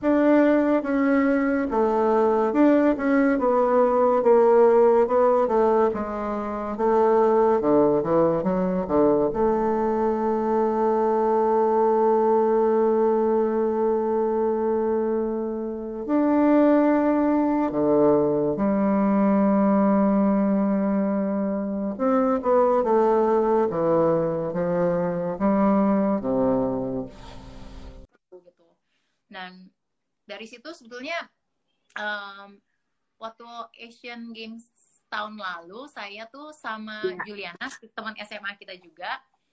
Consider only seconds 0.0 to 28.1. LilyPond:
\new Staff \with { instrumentName = "bassoon" } { \time 4/4 \tempo 4 = 71 d'4 cis'4 a4 d'8 cis'8 | b4 ais4 b8 a8 gis4 | a4 d8 e8 fis8 d8 a4~ | a1~ |
a2. d'4~ | d'4 d4 g2~ | g2 c'8 b8 a4 | e4 f4 g4 c4 | }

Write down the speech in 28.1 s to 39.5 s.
gitu dan dari situ sebetulnya em, waktu Asian Games tahun lalu saya tuh sama Iya. Juliana teman SMA kita juga